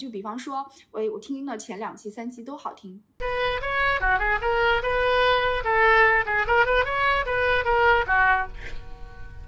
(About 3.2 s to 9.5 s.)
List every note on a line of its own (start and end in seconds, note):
3.20 3.61 B4
3.61 4.00 C#5
4.00 4.19 F#4
4.19 4.39 G#4
4.41 4.82 A#4
4.82 5.63 B4
5.64 6.25 A4
6.25 6.46 G#4
6.47 6.66 A#4
6.66 6.84 B4
6.84 7.25 C#5
7.26 7.64 B4
7.64 8.05 A#4
8.07 8.47 F#4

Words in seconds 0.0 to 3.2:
就比方说，我我听的前两期、三期都好听。